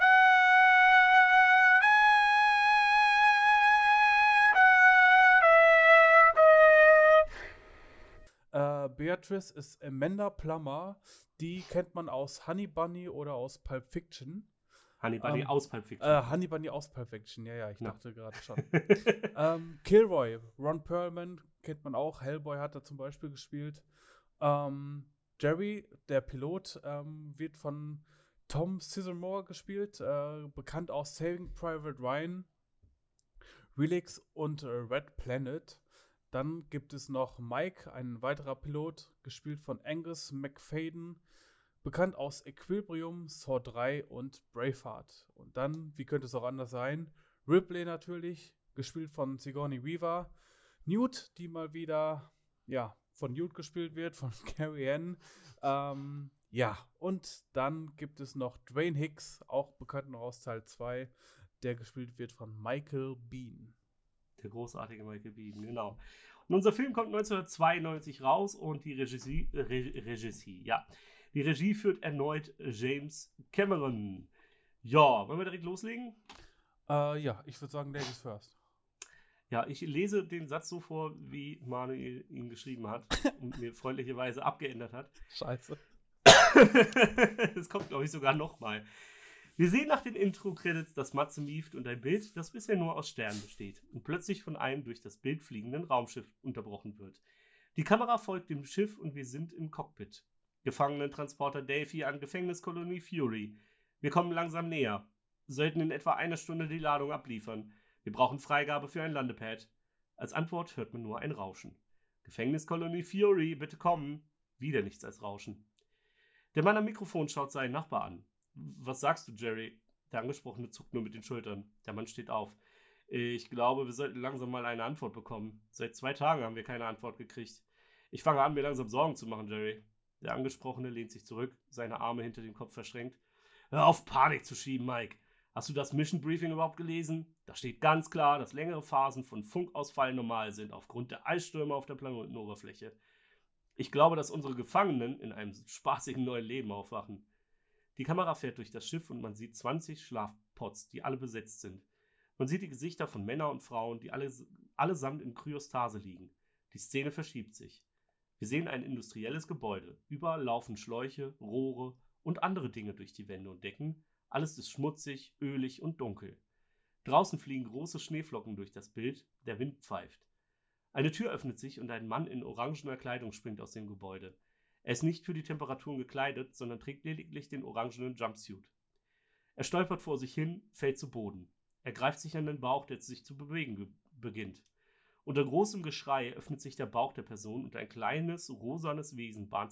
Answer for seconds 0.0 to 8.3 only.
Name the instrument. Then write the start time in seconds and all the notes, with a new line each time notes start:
trumpet
0.00 F#5
1.81 G#5
4.54 F#5
5.41 E5
6.36 D#5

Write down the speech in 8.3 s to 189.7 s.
Äh, Beatrice ist Amanda Plummer. Die kennt man aus Honey Bunny oder aus Pulp Fiction. Honey Bunny Ähm, aus Pulp Fiction. Äh, Honey Bunny aus Pulp Fiction, ja, ja, ich Ja. dachte gerade schon. ähm, Kilroy, Ron Perlman kennt man auch. Hellboy hat er zum Beispiel gespielt. Ähm, Jerry, der Pilot, ähm, wird von Tom Sizemore gespielt, äh, bekannt aus Saving Private Ryan, Relix und äh, Red Planet. Dann gibt es noch Mike, ein weiterer Pilot, gespielt von Angus McFadden, bekannt aus Equilibrium, Saw 3 und Braveheart. Und dann, wie könnte es auch anders sein, Ripley natürlich, gespielt von Sigourney Weaver, Newt, die mal wieder, ja, von Newt gespielt wird, von Carrie Ann. Ähm, ja, und dann gibt es noch Dwayne Hicks, auch bekannt noch aus Teil 2, der gespielt wird von Michael Bean. Der großartige Michael Bean, genau. Und unser Film kommt 1992 raus und die Regie, Re, Regie, ja. Die Regie führt erneut James Cameron. Ja, wollen wir direkt loslegen? Äh, ja, ich würde sagen, Ladies first. Ja, ich lese den Satz so vor, wie Manuel ihn geschrieben hat und mir freundlicherweise abgeändert hat. Scheiße. Es kommt, glaube ich, sogar nochmal. Wir sehen nach den Intro-Credits, dass Matze mieft und ein Bild, das bisher nur aus Sternen besteht und plötzlich von einem durch das Bild fliegenden Raumschiff unterbrochen wird. Die Kamera folgt dem Schiff und wir sind im Cockpit. Gefangenentransporter Delphi an Gefängniskolonie Fury. Wir kommen langsam näher. Sollten in etwa einer Stunde die Ladung abliefern. Wir brauchen Freigabe für ein Landepad. Als Antwort hört man nur ein Rauschen. Gefängniskolonie Fury, bitte kommen. Wieder nichts als Rauschen. Der Mann am Mikrofon schaut seinen Nachbar an. Was sagst du, Jerry? Der Angesprochene zuckt nur mit den Schultern. Der Mann steht auf. Ich glaube, wir sollten langsam mal eine Antwort bekommen. Seit zwei Tagen haben wir keine Antwort gekriegt. Ich fange an, mir langsam Sorgen zu machen, Jerry. Der Angesprochene lehnt sich zurück, seine Arme hinter dem Kopf verschränkt. Hör auf, Panik zu schieben, Mike. Hast du das Mission Briefing überhaupt gelesen? Da steht ganz klar, dass längere Phasen von Funkausfall normal sind, aufgrund der Eisstürme auf der Planetenoberfläche. Ich glaube, dass unsere Gefangenen in einem spaßigen neuen Leben aufwachen. Die Kamera fährt durch das Schiff und man sieht 20 Schlafpots, die alle besetzt sind. Man sieht die Gesichter von Männern und Frauen, die alle, allesamt in Kryostase liegen. Die Szene verschiebt sich. Wir sehen ein industrielles Gebäude. Überall laufen Schläuche, Rohre und andere Dinge durch die Wände und Decken. Alles ist schmutzig, ölig und dunkel. Draußen fliegen große Schneeflocken durch das Bild, der Wind pfeift. Eine Tür öffnet sich und ein Mann in orangener Kleidung springt aus dem Gebäude. Er ist nicht für die Temperaturen gekleidet, sondern trägt lediglich den orangenen Jumpsuit. Er stolpert vor sich hin, fällt zu Boden. Er greift sich an den Bauch, der sich zu bewegen beginnt. Unter großem Geschrei öffnet sich der Bauch der Person und ein kleines, rosanes Wesen bahnt